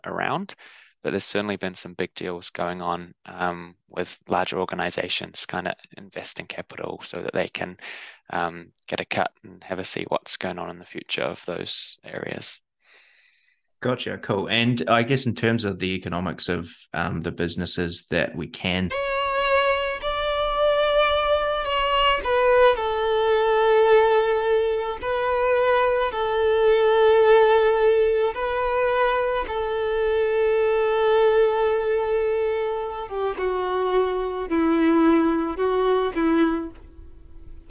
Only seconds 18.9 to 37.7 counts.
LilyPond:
\new Staff \with { instrumentName = "violin" } { \time 4/4 \tempo 4 = 108 cis''2 d''2~ | d''4 cis''4 b'4 a'4~ | a'2. b'4~ | b'4 a'2.~ |
a'4 b'2 a'4~ | a'1~ | a'4. g'8 fis'2 | e'2 fis'4 e'4 | }